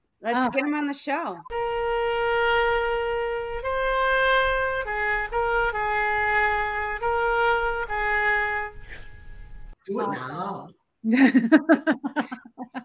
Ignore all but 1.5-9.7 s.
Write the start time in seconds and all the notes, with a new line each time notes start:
1.50 A#4
3.63 C5
4.85 G#4
5.32 A#4
5.73 G#4
7.01 A#4
7.88 G#4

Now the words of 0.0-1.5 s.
Let's Oh. get them on the show.